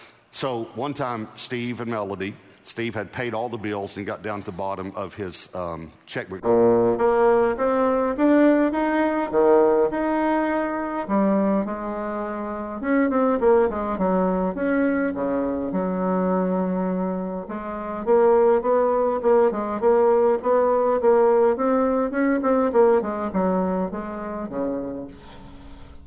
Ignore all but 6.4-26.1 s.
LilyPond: \new Staff \with { instrumentName = "bassoon" } { \time 4/4 \tempo 4 = 103 ais,4 ais4 c'4 d'4 | dis'4 dis4 dis'2 | g4 gis2 cis'8 c'8 | ais8 gis8 fis4 cis'4 cis4 |
fis2. gis4 | ais4 b4 ais8 gis8 ais4 | b4 ais4 c'4 cis'8 c'8 | ais8 gis8 fis4 gis4 cis4 | }